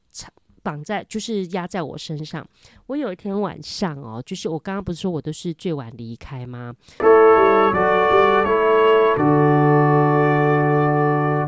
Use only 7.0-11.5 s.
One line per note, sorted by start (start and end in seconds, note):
7.00 7.36 A3
7.00 7.71 E4
7.00 7.73 A4
7.00 7.73 C#5
7.36 7.72 G3
7.72 8.08 F#3
7.72 8.45 F#4
7.72 11.47 A4
7.72 8.44 D5
8.10 8.44 G3
8.44 9.15 A3
8.44 9.18 E4
8.44 9.15 C#5
9.16 11.47 D3
9.16 11.47 F#4
9.16 11.47 D5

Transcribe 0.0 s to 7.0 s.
绑在就是压在我身上。我有一天晚上哦，就是我刚刚不是说我都是最晚离开吗？